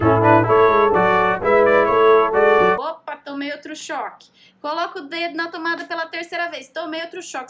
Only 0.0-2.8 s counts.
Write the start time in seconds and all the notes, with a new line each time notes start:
0.00 A2 C#4 E4 A4
0.21 D4 B4
0.43 A3 E4 A4 C#5
0.68 G#3
0.93 F#3 F#4 D5
1.41 G#3 E4 B4 E5
1.65 D5
1.85 A3 A4 C#5
2.32 G#3 F#4 D5
2.60 F#3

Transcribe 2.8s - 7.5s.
Opa, tomei outro choque. Coloca o dedo na tomada pela terceira vez. Tomei outro choque.